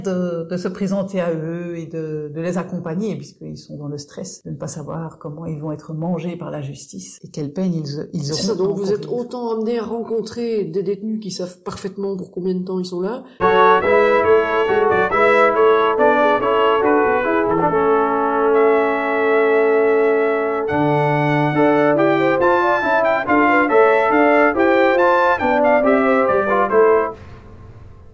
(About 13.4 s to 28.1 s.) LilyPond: <<
  \new Staff \with { instrumentName = "trumpet" } { \time 4/4 \tempo 4 = 140 cis''4 e''4 cis''4. d''8 | e''4 cis''4 d''4 cis''4 | b'4. a'2~ a'8 | e''1~ |
e''4 fis''2. | g''4 a''4. g''8 f''4 | e''4 f''4 g''4 a''4 | g''8 f''8 e''4 d''4 c''4 | }
  \new Staff \with { instrumentName = "horn" } { \time 4/4 a'4 b'4 a'2 | b'4 a'4. gis'8 a'4~ | a'4 gis'4 a'2~ | a'1~ |
a'2. d''4~ | d''8 c''4 d''8 e''4 a'8 b'8 | cis''4 d''4 c''2 | d''4. c''4 b'8 a'4 | }
  \new Staff \with { instrumentName = "trombone" } { \time 4/4 fis'4 e'2 fis'4 | e'2 d'4 e'4 | fis'4 e'8. d'16 cis'2~ | cis'1~ |
cis'4 d'2 a'4 | g'4 f'4 e'4 f'4 | a'2 g'4 f'4 | d'4 g'4. f'8 e'4 | }
  \new Staff \with { instrumentName = "tuba" } { \time 4/4 fis4 gis4 a4 gis8 fis8 | gis4 a4 b4 cis'4 | d'8 b8 e'8 e8 a2~ | a1~ |
a4 d2 d'4 | e'4 f'4 cis'4 d'4 | a4 d'4 e'4 f'4 | b4 c'4 g4 a4 | }
>>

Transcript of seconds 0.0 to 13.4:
de, de se présenter à eux et de, de les accompagner puisqu'ils sont dans le stress de ne pas savoir comment ils vont être mangés par la justice et quelle peine ils, ils auront. Ça, donc vous êtes autant amené à rencontrer des détenus qui savent parfaitement pour combien de temps ils sont là